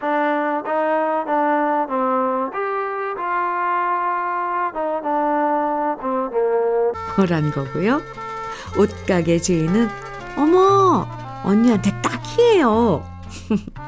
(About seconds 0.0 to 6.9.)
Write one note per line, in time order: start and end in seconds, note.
0.01 0.64 D4
0.66 1.26 D#4
1.26 1.88 D4
1.88 2.51 C4
2.53 3.16 G4
3.16 4.74 F4
4.74 5.02 D#4
5.02 5.97 D4
6.01 6.30 C4
6.30 6.94 A#3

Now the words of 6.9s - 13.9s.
란 거고요. 옷가게 주인은 어머 언니한테 딱이에요.